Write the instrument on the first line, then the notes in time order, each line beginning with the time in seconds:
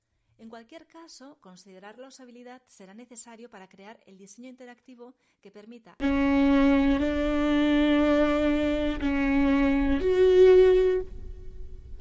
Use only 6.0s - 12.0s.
viola
6.00 C#4
6.99 D4
9.00 C#4
10.00 F#4